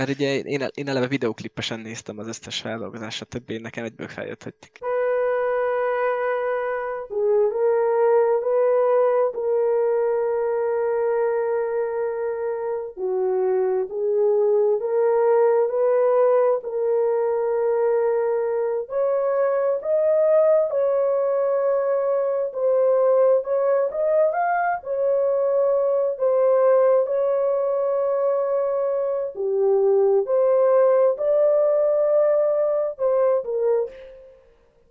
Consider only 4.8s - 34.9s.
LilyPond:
\new Staff \with { instrumentName = "horn" } { \time 4/4 \tempo 4 = 66 b'2~ b'8 gis'8 ais'4 | b'4 ais'2.~ | ais'4 fis'4 gis'4 ais'4 | b'4 ais'2~ ais'8 cis''8~ |
cis''8 dis''4 cis''2 c''8~ | c''8 cis''8 dis''8 f''8 cis''4. c''8~ | c''8 cis''2~ cis''8 g'4 | c''4 d''2 c''8 ais'8 | }